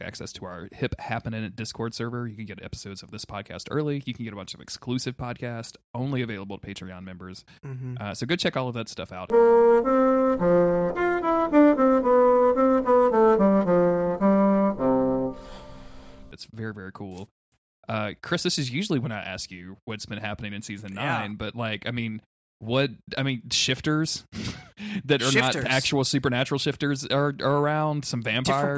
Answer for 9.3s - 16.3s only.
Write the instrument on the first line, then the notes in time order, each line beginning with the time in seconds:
bassoon
9.30 A#3
9.83 C4
10.39 F3
10.94 F4
11.21 E4
11.51 D4
11.76 C4
12.02 B3
12.54 C4
12.84 B3
13.10 A3
13.37 G3
13.64 F3
14.19 G3
14.77 C3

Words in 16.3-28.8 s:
It's very, very cool. Uh, Chris, this is usually when I ask you what's been happening in season Yeah. nine, but like, I mean, what, I mean, shifters that are Shifters. not actual supernatural shifters are, are around, some vampires.